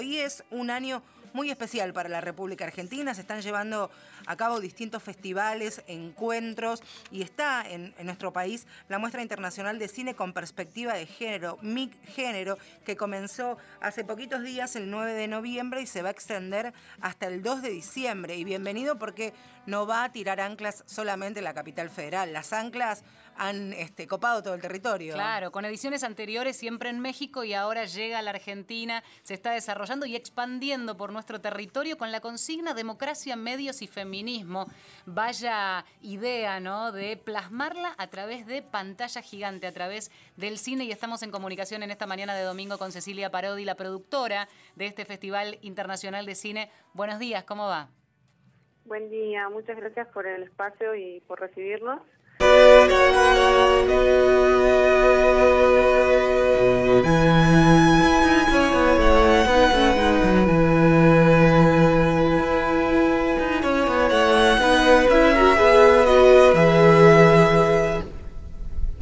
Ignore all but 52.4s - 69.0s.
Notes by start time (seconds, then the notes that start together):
52.40 B3 F#4 B4 D5
52.88 A#3 C#5 F#5
53.13 B4
53.35 C#5
53.87 B3 B4 D#5
56.56 B2
57.02 E3 E4 G#5
58.02 E4
58.22 D#4
58.50 C#4 C#5
58.73 B3
58.97 A3 F#5
59.45 B3 D#4 B4
59.72 A3 C#4
59.95 G#3 D#4
60.23 F#3
60.44 E3 E4 G#5
62.38 E4
63.39 D#4
63.62 C#4 C#5
63.87 B3
64.09 A3 F#5
64.57 B3 D#4 B4
65.08 C#4 E4 E5
65.34 F#4 A#4
65.55 B3 G#4 B4
66.05 F#4 D#5
66.53 E3 G#4 E5